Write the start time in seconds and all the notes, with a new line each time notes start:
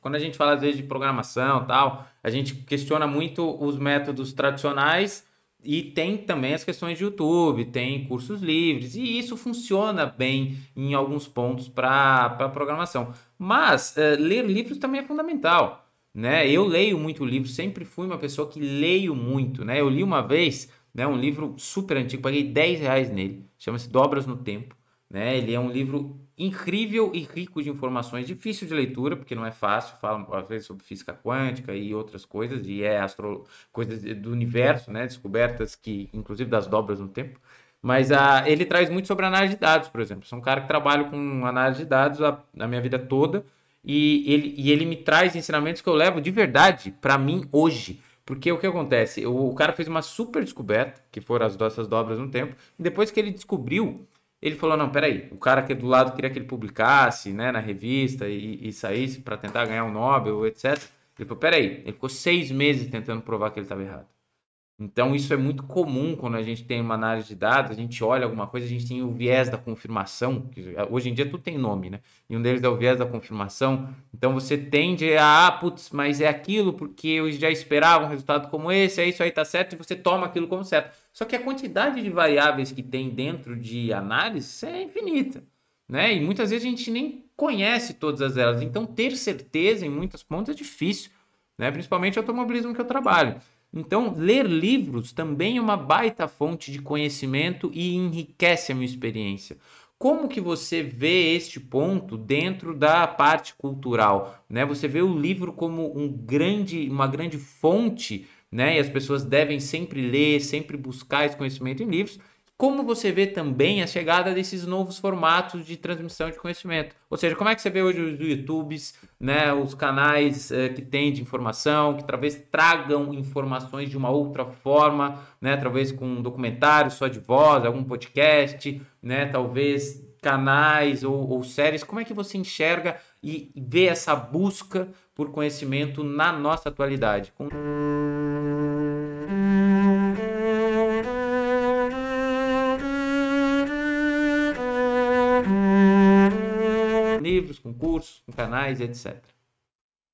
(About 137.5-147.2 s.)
137.52 D3
139.27 G3
140.16 A3
141.04 B3
141.91 C4
142.79 C#4
143.67 D4
144.55 B3
145.45 G3
146.31 A3